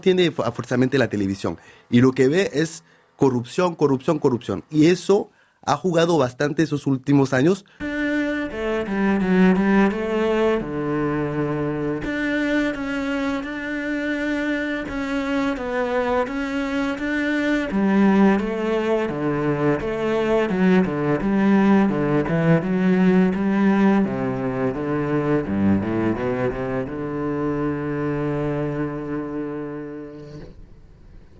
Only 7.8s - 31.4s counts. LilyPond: \new Staff \with { instrumentName = "cello" } { \time 4/4 \tempo 4 = 85 d'4 a8 g8 fis8 g8 a4 | d2 d'4 cis'4 | d'2 cis'4 b4 | cis'4 d'4 g4 a4 |
d4 a4 fis8 d8 g4 | d8 e8 fis4 g4 c4 | d4 g,8 a,8 b,8 c8 d4~ | d1 | }